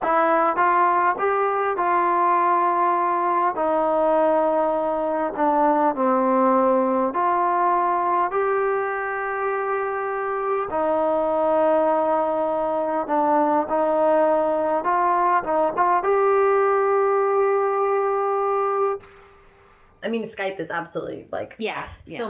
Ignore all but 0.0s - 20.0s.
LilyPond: \new Staff \with { instrumentName = "trombone" } { \time 4/4 \tempo 4 = 101 e'4 f'4 g'4 f'4~ | f'2 dis'2~ | dis'4 d'4 c'2 | f'2 g'2~ |
g'2 dis'2~ | dis'2 d'4 dis'4~ | dis'4 f'4 dis'8 f'8 g'4~ | g'1 | }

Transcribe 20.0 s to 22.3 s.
I mean, Skype is absolutely like yeah, so yeah.